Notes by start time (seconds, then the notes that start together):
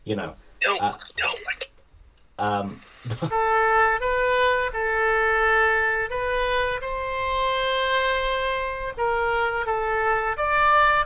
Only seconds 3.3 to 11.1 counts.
3.30 A4
4.00 B4
4.73 A4
6.10 B4
6.81 C5
8.97 A#4
9.66 A4
10.37 D5